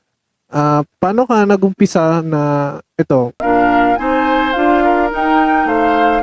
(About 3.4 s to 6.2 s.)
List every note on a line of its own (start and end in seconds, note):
3.40 3.98 A#2
3.40 3.97 D4
3.40 3.98 A#4
3.40 3.96 F5
3.96 4.54 C4
3.96 4.53 D#4
3.96 4.84 C5
3.96 4.52 G#5
4.52 5.12 D4
4.52 5.09 F4
4.52 5.08 F5
4.84 5.67 A#4
5.09 6.22 D#4
5.09 5.65 D#4
5.09 5.67 G5
5.65 6.21 A3
5.65 6.22 C5
5.65 6.22 F5